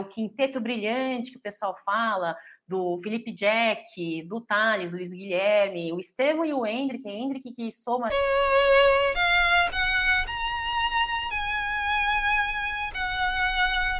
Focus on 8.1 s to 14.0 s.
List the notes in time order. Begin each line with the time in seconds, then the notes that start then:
8.10 C#5
9.14 F5
9.72 F#5
10.26 A#5
11.30 G#5
12.94 F#5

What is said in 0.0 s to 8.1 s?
O quinteto brilhante que o pessoal fala, do Felipe Jack, do Thales, Luiz Guilherme, o Estevam e o Hendrick, Hendrick que soma